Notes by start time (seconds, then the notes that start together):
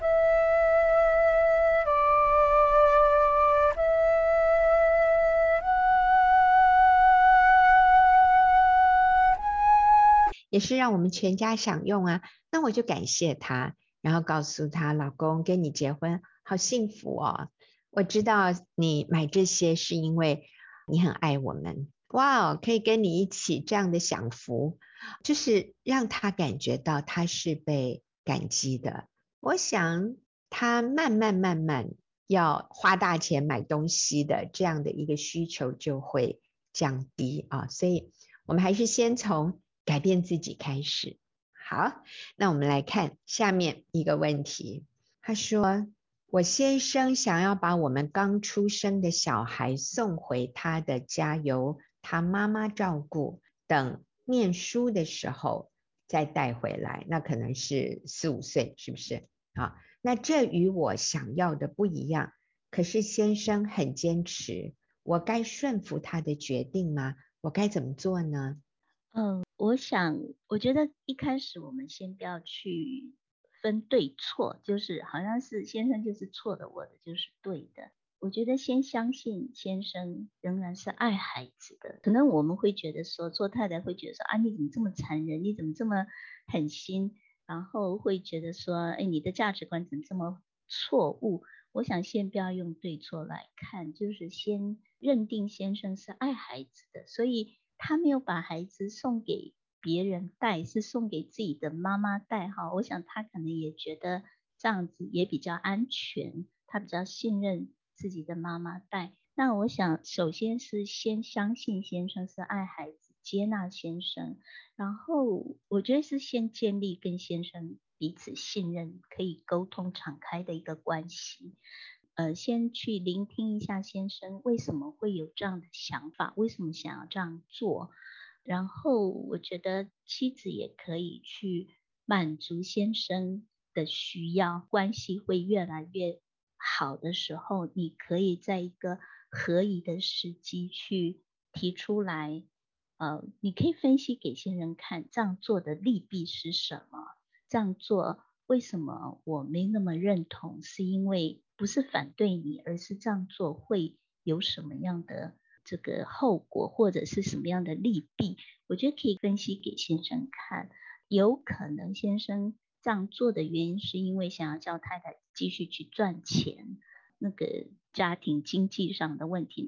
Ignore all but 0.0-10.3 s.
0.00 E5
1.85 D5
3.75 E5
5.60 F#5
9.36 G#5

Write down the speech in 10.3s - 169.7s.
也是让我们全家享用啊，那我就感谢他，然后告诉他，老公跟你结婚好幸福哦，我知道你买这些是因为你很爱我们。哇哦，可以跟你一起这样的享福，就是让他感觉到他是被感激的。我想他慢慢慢慢要花大钱买东西的这样的一个需求就会降低啊，所以我们还是先从改变自己开始。好，那我们来看下面一个问题，他说。我先生想要把我们刚出生的小孩送回他的家，由他妈妈照顾，等念书的时候再带回来。那可能是四五岁，是不是？好，那这与我想要的不一样。可是先生很坚持，我该顺服他的决定吗？我该怎么做呢？嗯，我想，我觉得一开始我们先不要去。分对错，就是好像是先生就是错的，我的就是对的。我觉得先相信先生仍然是爱孩子的。可能我们会觉得说，做太太会觉得说，啊，你怎么这么残忍？你怎么这么狠心？然后会觉得说，哎，你的价值观怎么这么错误？我想先不要用对错来看，就是先认定先生是爱孩子的，所以他没有把孩子送给。别人带是送给自己的妈妈带哈，我想他可能也觉得这样子也比较安全，他比较信任自己的妈妈带。那我想首先是先相信先生是爱孩子，接纳先生，然后我觉得是先建立跟先生彼此信任、可以沟通敞开的一个关系。呃，先去聆听一下先生为什么会有这样的想法，为什么想要这样做。然后我觉得妻子也可以去满足先生的需要，关系会越来越好的时候，你可以在一个合宜的时机去提出来，呃，你可以分析给先生看，这样做的利弊是什么？这样做为什么我没那么认同？是因为不是反对你，而是这样做会有什么样的？这个后果或者是什么样的利弊，我觉得可以分析给先生看。有可能先生这样做的原因是因为想要叫太太继续去赚钱，那个家庭经济上的问题。